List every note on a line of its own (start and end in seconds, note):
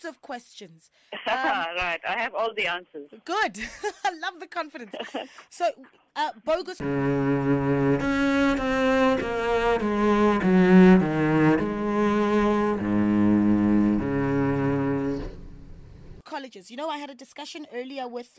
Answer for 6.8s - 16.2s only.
6.80 7.99 C#3
7.99 8.57 C#4
8.57 9.17 C4
9.20 9.79 A#3
9.79 10.39 G#3
10.43 10.99 F#3
10.99 11.58 D#3
11.58 12.78 G#3
12.78 13.98 G#2
13.98 15.18 C#3